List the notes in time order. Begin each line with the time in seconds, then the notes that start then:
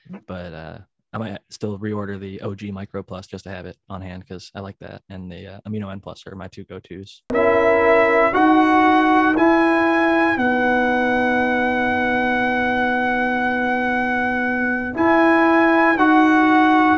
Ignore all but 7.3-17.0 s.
7.30 C#4 E4 A#4 E5
8.31 D#4 F#4 B4 F#5
9.36 E4 G#5
10.36 B3 D#4 F#5
14.93 E4 G#5
15.95 D#4 F#4 F#5